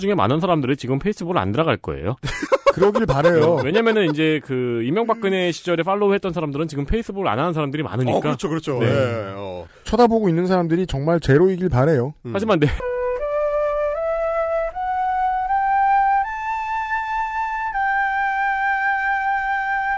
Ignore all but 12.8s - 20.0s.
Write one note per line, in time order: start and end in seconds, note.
12.80 13.18 B4
13.18 13.94 D5
13.94 14.70 E5
14.72 15.47 F#5
15.47 16.23 G5
16.23 17.72 A5
17.72 19.97 G5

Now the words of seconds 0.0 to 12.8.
중에 많은 사람들이 지금 페이스북을 안 들어갈 거예요. 그러길 바래요. 왜냐면은 이제 그 이명박근혜 시절에 팔로우 했던 사람들은 지금 페이스북을 안 하는 사람들이 많으니까. 어, 그렇죠, 그렇죠. 네. 예, 어. 쳐다보고 있는 사람들이 정말 제로이길 바래요. 음. 하지만 내,